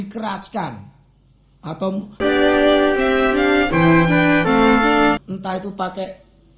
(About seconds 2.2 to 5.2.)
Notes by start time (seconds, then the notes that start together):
2.20 B3 D4 G4 D5
2.94 C4 E5
3.33 D4 F5
3.70 E3 E4 C5 G5
4.07 D4 B4
4.44 A3 C4 A4 F5
4.82 D4